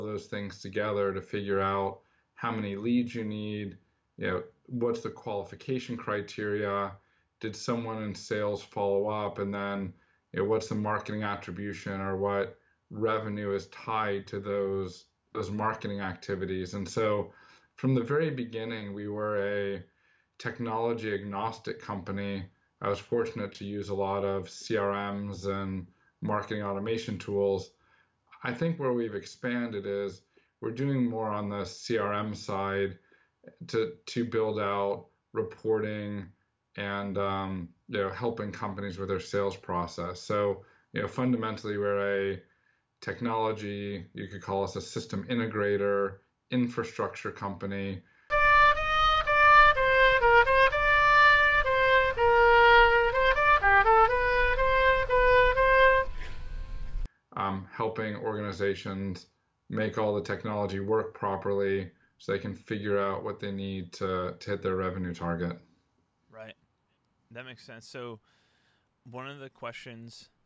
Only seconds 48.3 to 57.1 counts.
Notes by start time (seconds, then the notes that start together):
48.30 D5
48.75 D#5
49.26 D5
49.75 C5
50.20 A#4
50.46 C5
50.71 D5
51.64 C5
52.16 A#4
53.13 C5
53.35 D5
53.61 G4
53.84 A4
54.08 B4
54.56 C5
55.09 B4
55.55 C5